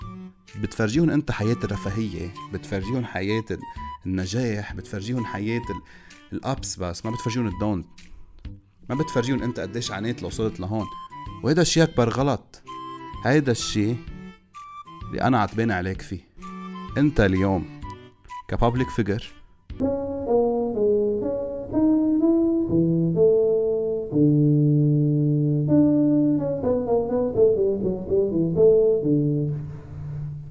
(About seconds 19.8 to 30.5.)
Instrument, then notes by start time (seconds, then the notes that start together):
tuba
19.80 C#4
20.26 A#3
20.74 G#3
21.21 C#4
21.72 D#4
22.19 E4
22.69 E3
23.14 A3
24.12 D3
25.67 D4
26.38 C#4
26.62 B3
26.86 A#3
27.09 B3
27.35 A3
27.56 G3
27.83 F#3
28.08 G3
28.31 E3
28.55 A3
29.02 D3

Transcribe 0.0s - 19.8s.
بتفرجيهم أنت حياة الرفاهية بتفرجيهم حياة النجاح بتفرجيهم حياة ال ups بس ما بتفرجيهم ال down ما بتفرجيهم أنت قديش عانيت لو وصلت لهون. وهيدا الشيء اكبر غلط هيدا الشيء اللي أنا عتبان عليك فيه. أنت اليوم ك public figure